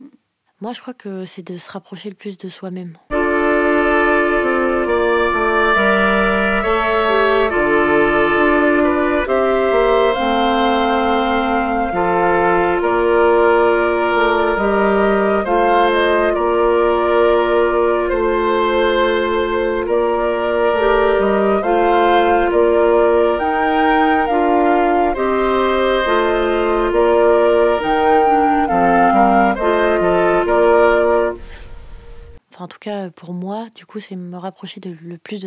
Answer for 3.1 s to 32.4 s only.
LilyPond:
<<
  \new Staff \with { instrumentName = "flute" } { \time 4/4 \tempo 4 = 68 d''2. e''4~ | e''4 d''2 e''4 | f''2. d''4~ | d''4 dis''4 f''8 dis''8 d''4~ |
d''4 c''2 d''4~ | d''8 dis''8 f''4 d''4 g''4 | f''4 dis''2 d''4 | g''4 f''4 dis''4 d''4 | }
  \new Staff \with { instrumentName = "oboe" } { \time 4/4 a'2 d''2 | cis''4 a'4. b'8 c''4~ | c''2 a'4 ais'4~ | ais'2 c''4 ais'4~ |
ais'4 c''2 ais'4~ | ais'4 c''4 ais'2~ | ais'4 c''2 ais'4~ | ais'4 a'8 ais'8 c''8 a'8 ais'4 | }
  \new Staff \with { instrumentName = "clarinet" } { \time 4/4 f'2. ais'4 | a'8 g'8 f'2 g'4 | c'2 f'2~ | f'4 g'4 f'2~ |
f'1 | g'4 f'2 dis'4 | f'4 g'4 f'2 | dis'8 d'8 c'4 f'2 | }
  \new Staff \with { instrumentName = "bassoon" } { \time 4/4 d'4. c'8 ais8 a8 g4 | a4 d4 d'4 c'8 ais8 | a2 f4 ais4~ | ais8 a8 g4 a4 ais4~ |
ais4 a2 ais4 | a8 g8 a4 ais4 dis'4 | d'4 c'4 a4 ais4 | dis4 f8 g8 a8 f8 ais4 | }
>>